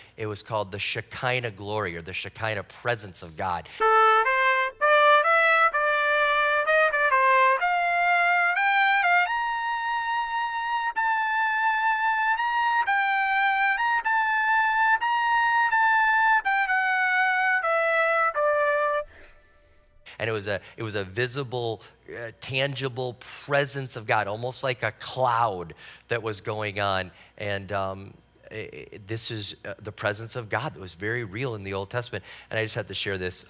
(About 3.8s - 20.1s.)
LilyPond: \new Staff \with { instrumentName = "trumpet" } { \time 4/4 \tempo 4 = 126 a'4 c''4 d''4 e''4 | d''2 dis''8 d''8 c''4 | f''2 g''4 f''8 ais''8~ | ais''2. a''4~ |
a''2 ais''4 g''4~ | g''4 ais''8 a''2 ais''8~ | ais''4 a''4. g''8 fis''4~ | fis''4 e''4. d''4. | }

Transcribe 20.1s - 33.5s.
And it was a, it was a visible, uh, tangible presence of God, almost like a cloud that was going on. And, um, this is uh, the presence of God that was very real in the Old Testament. And I just have to share this.